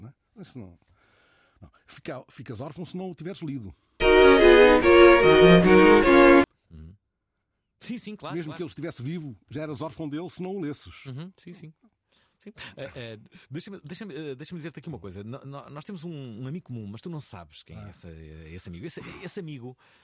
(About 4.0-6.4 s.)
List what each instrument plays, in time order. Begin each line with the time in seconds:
4.00 cello D#4, viola F#4, violin A#4 D#5
4.22 cello C#4
4.38 cello B3, viola F4, violin G#4
4.62 viola D#4
4.80 cello A#3, viola F4, violin A#4 C#5
5.19 cello D#3, viola F#4, violin D#5
5.42 cello F3
5.63 cello F#3, viola D#4, violin F#4 A#4
5.82 cello G#3
6.02 cello A#3, viola C#4, violin F4 C#5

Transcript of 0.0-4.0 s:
não é? Isso não. não. Fica, ficas órfão se não o tiveres lido.